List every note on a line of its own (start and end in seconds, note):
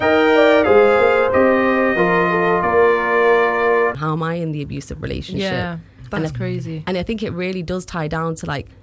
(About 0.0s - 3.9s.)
0.00 0.64 D#4
0.00 0.64 A#4
0.00 0.30 D#5
0.00 0.64 G5
0.34 0.65 D5
0.64 0.98 G#3
0.64 1.30 G#4
0.64 1.95 C5
0.64 1.30 F5
0.98 1.31 A#3
1.32 1.95 C4
1.32 1.97 G4
1.32 2.61 D#5
1.95 2.61 F3
1.95 3.95 F4
1.95 2.28 A#4
2.30 2.62 A4
2.61 3.94 A#3
2.61 3.94 A#4
2.61 3.93 D5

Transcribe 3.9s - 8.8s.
How am i in the abusive relationship? Yeah that's And- crazy. and i think it really does tie down to like